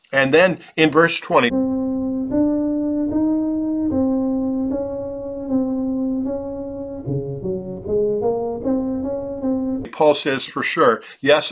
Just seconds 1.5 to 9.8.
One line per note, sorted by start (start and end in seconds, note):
1.50 2.29 C4
2.30 3.09 D4
3.11 3.90 D#4
3.90 4.69 C4
4.70 5.49 C#4
5.49 6.24 C4
6.24 7.03 C#4
7.07 7.42 C#3
7.42 7.82 F#3
7.86 8.21 G#3
8.21 8.61 A#3
8.63 9.03 C4
9.03 9.41 C#4
9.41 9.81 C4